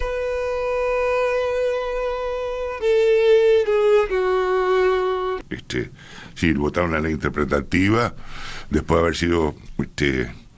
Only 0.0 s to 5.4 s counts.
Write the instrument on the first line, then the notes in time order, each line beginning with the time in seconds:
violin
0.00 B4
2.80 A4
3.66 G#4
4.09 F#4